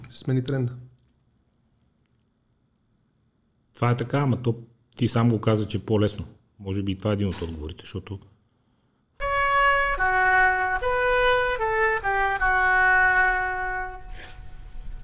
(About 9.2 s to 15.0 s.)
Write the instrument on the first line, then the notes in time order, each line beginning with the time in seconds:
oboe
9.20 C#5
9.97 F#4
10.81 B4
11.59 A4
12.03 G4
12.39 F#4